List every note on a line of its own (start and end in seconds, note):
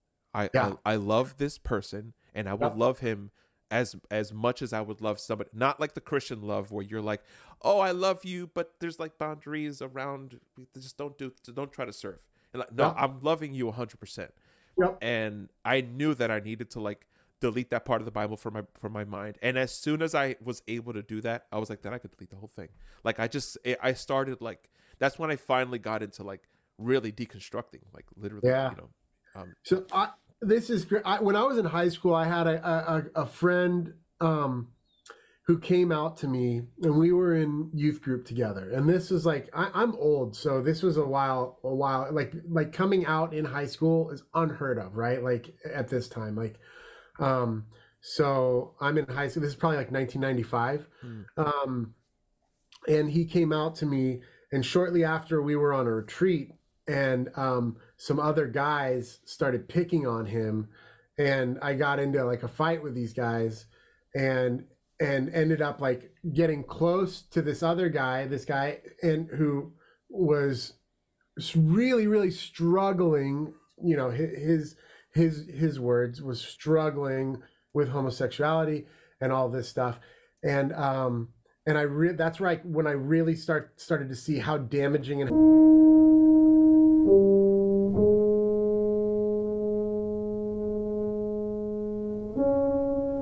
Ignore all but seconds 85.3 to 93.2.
85.30 87.05 D#4
87.05 87.94 G3
87.96 92.36 G#3
92.36 93.22 C#4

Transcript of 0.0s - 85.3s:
I Yeah. I, I love this person and I Yeah. love him as as much as I would love somebody not like the Christian love where you're like, "Oh, I love you, but there's like boundaries around just don't do don't try to serve." And like, no. I'm loving you 100%. Yep. And I knew that I needed to like delete that part of the Bible from my from my mind. And as soon as I was able to do that, I was like, then I could delete the whole thing. Like I just I started like that's when I finally got into like really deconstructing, like literally, Yeah. you know. Um, So I, this is great. I, when I was in high school, I had a, a, a friend um, who came out to me, and we were in youth group together. And this was like I, I'm old, so this was a while, a while. Like like coming out in high school is unheard of, right? Like at this time, like um, so I'm in high school. This is probably like 1995. Um, and he came out to me and shortly after we were on a retreat and um, some other guys started picking on him. And i got into like a fight with these guys and and ended up like getting close to this other guy this guy and who was really really struggling you know his his his words was struggling with homosexuality and all this stuff. And um and i re- that's right when i really start started to see how damaging and